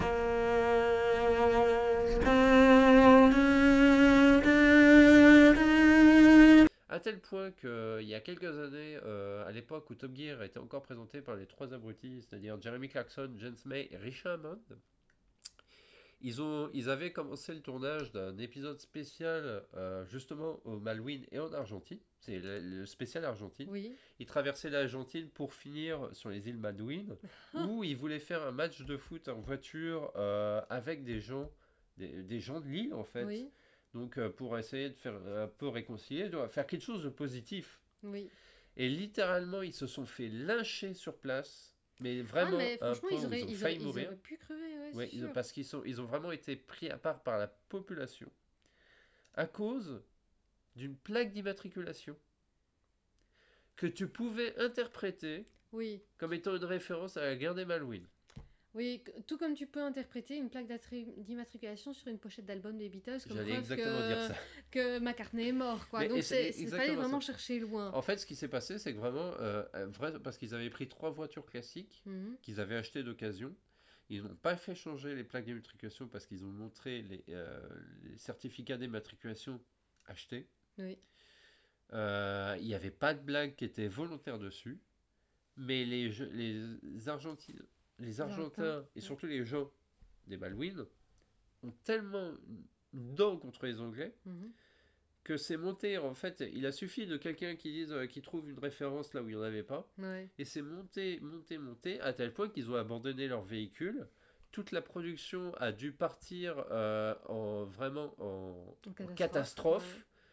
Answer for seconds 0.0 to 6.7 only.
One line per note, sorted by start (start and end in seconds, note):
0.00 2.20 A#3
2.25 3.31 C4
3.31 4.42 C#4
4.43 5.55 D4
5.56 6.67 D#4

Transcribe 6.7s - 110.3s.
à tel point qu'il y a quelques années, euh, à l'époque où Top Gear était encore présenté par les trois abrutis, c'est-à-dire Jeremy Clarkson, James May et Richard Hammond. Ils, ont, ils avaient commencé le tournage d'un épisode spécial euh, justement au Malouine et en Argentine. C'est le, le spécial Argentine. Oui. Ils traversaient l'Argentine pour finir sur les îles Malouines, où ils voulaient faire un match de foot en voiture euh, avec des gens, des, des gens de l'île en fait. Oui. Donc euh, pour essayer de faire un peu réconcilier, de faire quelque chose de positif. Oui. Et littéralement, ils se sont fait lyncher sur place, mais vraiment ah, mais un franchement, point ils où auraient, ils ont ils failli ils mourir. auraient pu crever, ouais, ils- parce qu'ils sont, ils ont vraiment été pris à part par la population à cause d'une plaque d'immatriculation que tu pouvais interpréter Oui. comme étant une référence à la guerre des Malouines. Oui, tout comme tu peux interpréter une plaque d'immatriculation sur une pochette d'album des Beatles comme preuve exactement que, dire ça. que McCartney est mort. Quoi. Mais- Donc c'est fallait vraiment ça. chercher loin. En fait, ce qui s'est passé, c'est que vraiment, euh, vrai, parce qu'ils avaient pris trois voitures classiques Mhm. qu'ils avaient achetées d'occasion, ils n'ont pas fait changer les plaques d'immatriculation parce qu'ils ont montré les, euh, les certificats d'immatriculation achetés. Oui. Euh, Il n'y avait pas de blague qui était volontaire dessus, mais les, les Argentines, les Argentins et surtout les gens des Malouines ont tellement une dent contre les Anglais Mhm. que c'est monté. En fait, il a suffi de quelqu'un qui dise, euh, qui trouve une référence là où il n'y en avait pas, Ouais. et c'est monté, monté, monté à tel point qu'ils ont abandonné leur véhicule. Toute la production a dû partir euh, en vraiment en, En en catastrophe.